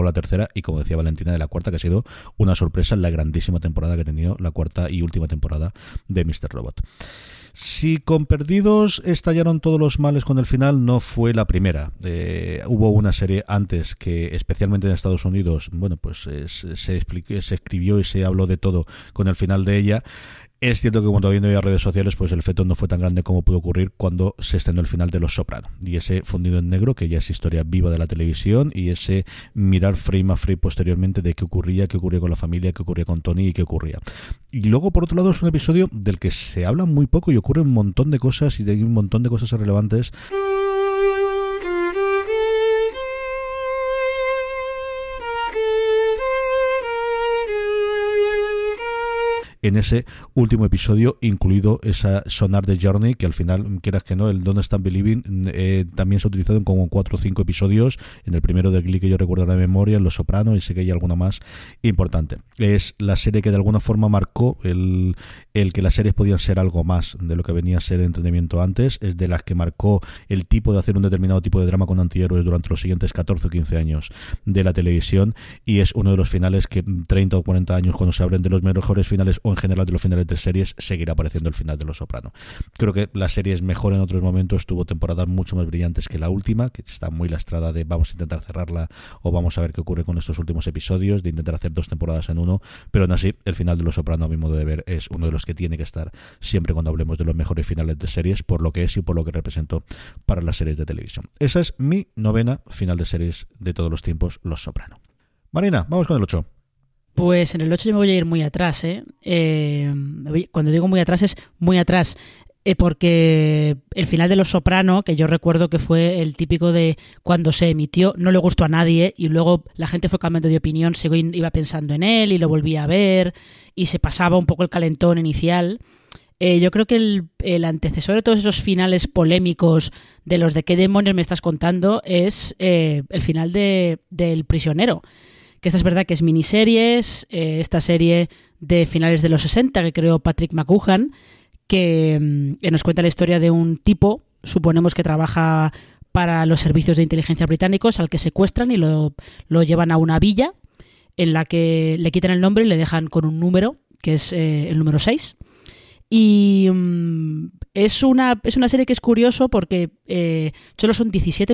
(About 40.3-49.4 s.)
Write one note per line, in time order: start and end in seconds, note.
40.30 41.60 G4
41.63 41.93 F4
41.93 42.26 G4
42.26 42.91 A4
42.93 45.19 C5
45.19 45.52 A#4
45.53 46.18 A4
46.18 46.81 C5
46.81 47.46 A#4
47.47 48.77 G#4
48.77 49.42 A#4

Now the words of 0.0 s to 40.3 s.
la tercera, y como decía Valentina, de la cuarta, que ha sido una sorpresa la grandísima temporada que ha tenido la cuarta y última temporada de Mr. Robot. Si con Perdidos estallaron todos los males con el final, no fue la primera. Eh, hubo una serie antes que, especialmente en Estados Unidos, bueno, pues se, se escribió y se habló de todo con el final de ella. Es cierto que cuando viendo ya redes sociales, pues el efecto no fue tan grande como pudo ocurrir cuando se estrenó el final de Los Soprano. Y ese fundido en negro, que ya es historia viva de la televisión, y ese mirar frame a frame posteriormente de qué ocurría, qué ocurría con la familia, qué ocurría con Tony y qué ocurría. Y luego, por otro lado, es un episodio del que se habla muy poco y ocurre un montón de cosas y de un montón de cosas relevantes